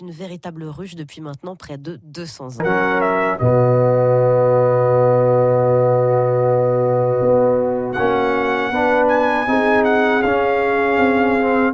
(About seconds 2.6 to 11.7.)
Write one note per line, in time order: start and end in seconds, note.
2.60 3.39 F#3
2.60 3.40 C#4
2.60 3.36 A#4
2.60 3.01 F#5
3.01 3.38 E5
3.38 7.20 B2
3.38 7.96 B3
3.38 8.71 F#4
3.38 7.92 D#5
7.21 7.97 B3
7.92 8.73 C#4
7.92 9.06 F#5
7.98 8.71 A#3
8.71 9.47 B3
8.71 9.46 D4
8.71 9.47 B4
9.07 9.83 G#5
9.46 10.22 C4
9.46 10.22 D#4
9.46 11.73 G#4
9.84 10.22 F#5
10.22 10.97 C#4
10.22 11.39 C#4
10.22 11.73 F5
10.97 11.73 C4
11.40 11.73 C4